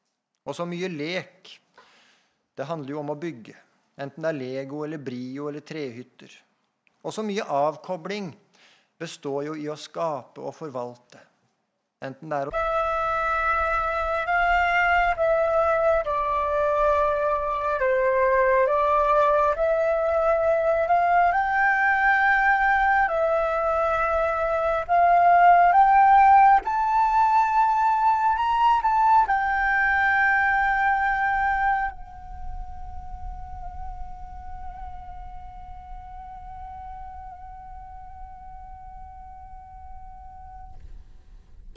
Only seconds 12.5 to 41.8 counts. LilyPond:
\new Staff \with { instrumentName = "flute" } { \time 4/4 \tempo 4 = 68 e''2 f''4 e''4 | d''2 c''4 d''4 | e''4. f''8 g''2 | e''2 f''4 g''4 |
a''2 ais''8 a''8 g''4~ | g''2 fis''2~ | fis''1~ | fis''1 | }